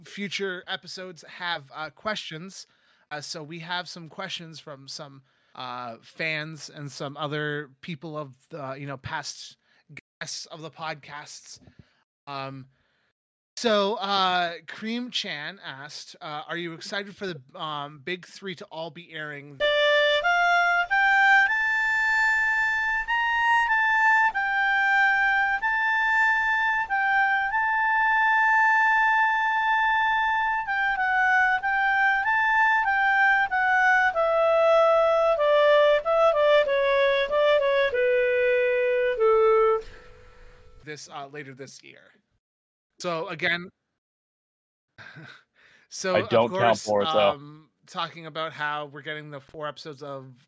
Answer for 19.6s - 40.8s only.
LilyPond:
\new Staff \with { instrumentName = "clarinet" } { \time 4/4 \tempo 4 = 95 d''4 f''4 g''4 a''4~ | a''4. ais''4 a''4 g''8~ | g''4. a''2 g''8~ | g''8 a''2.~ a''8~ |
a''4. g''8 fis''4 g''4 | a''4 g''4 fis''4 e''4~ | e''4 d''4 e''8 d''8 cis''4 | d''8 cis''8 b'2 a'4 | }